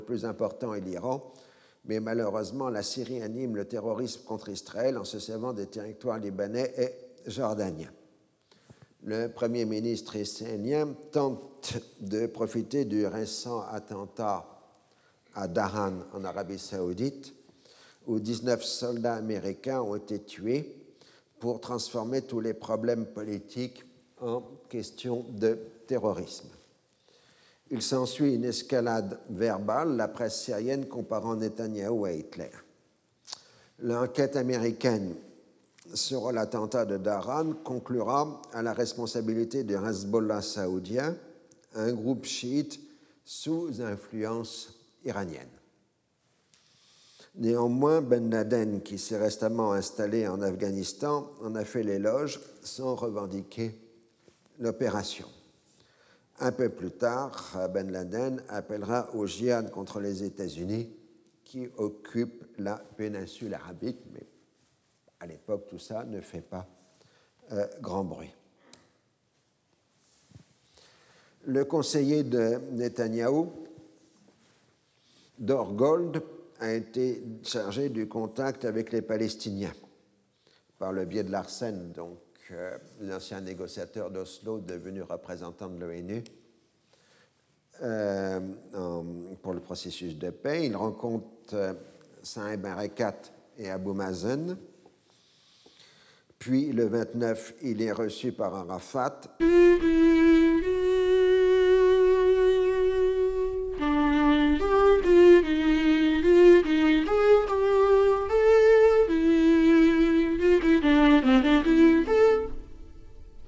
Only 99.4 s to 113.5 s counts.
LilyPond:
\new Staff \with { instrumentName = "viola" } { \time 4/4 \tempo 4 = 147 f'4 e'2 fis'4~ | fis'1~ | fis'2~ fis'8. d'4~ d'16~ | d'8. g'4 f'4 dis'4~ dis'16~ |
dis'8. f'4 dis'4 gis'4 g'16~ | g'4.~ g'16 a'2 e'16~ | e'2. f'8 e'8 | d'4 c'8 d'8 e'4 a'4 | }